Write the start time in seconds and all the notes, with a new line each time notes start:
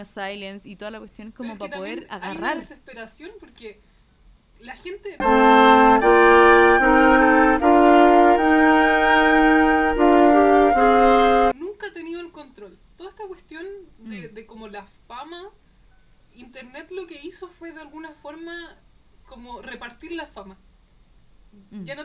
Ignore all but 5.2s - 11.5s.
5.20 A3 C4 C5 A5
6.00 A#3 F4 D5 G5
6.79 C4 D#4 A#4
7.19 A4
7.60 D4 F4 A#4 F5
8.37 D#4 G5
9.95 D4 F4 F5
10.32 G4
10.74 C4 G#4 C5